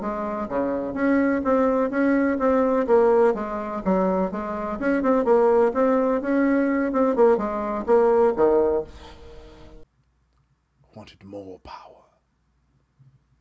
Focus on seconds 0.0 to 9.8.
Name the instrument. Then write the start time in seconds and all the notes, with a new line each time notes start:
bassoon
0.00 G#3
0.48 C#3
0.93 C#4
1.44 C4
1.90 C#4
2.39 C4
2.87 A#3
3.34 G#3
3.84 F#3
4.31 G#3
4.79 C#4
5.02 C4
5.24 A#3
5.74 C4
6.21 C#4
6.92 C4
7.15 A#3
7.37 G#3
7.86 A#3
8.36 D#3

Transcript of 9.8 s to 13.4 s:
wanted more power.